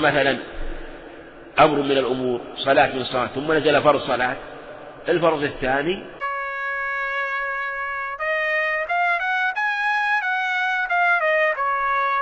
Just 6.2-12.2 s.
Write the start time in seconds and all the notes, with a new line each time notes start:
6.20 C#5
8.18 D#5
8.88 F5
9.19 F#5
9.55 G#5
10.21 F#5
10.88 F5
11.20 D#5
11.55 C#5